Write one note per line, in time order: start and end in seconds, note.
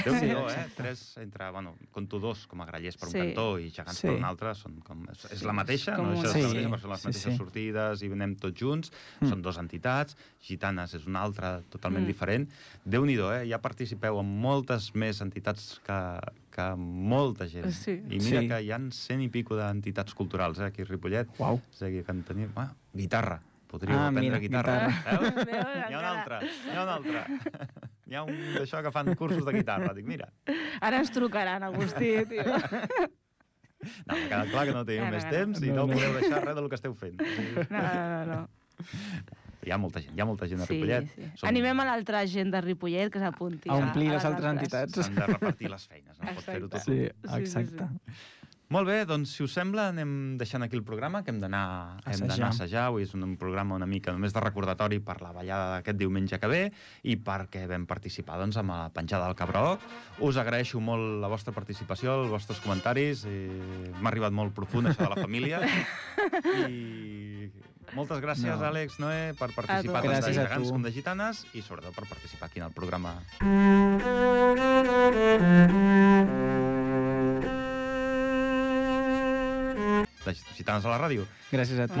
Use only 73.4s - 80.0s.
73.41 73.99 G3
74.02 74.57 B3
74.57 74.85 C4
74.85 75.13 B3
75.13 75.39 A3
75.39 75.68 F3
75.71 76.26 G3
76.26 77.41 C3
77.45 79.75 C4
79.75 80.04 G#3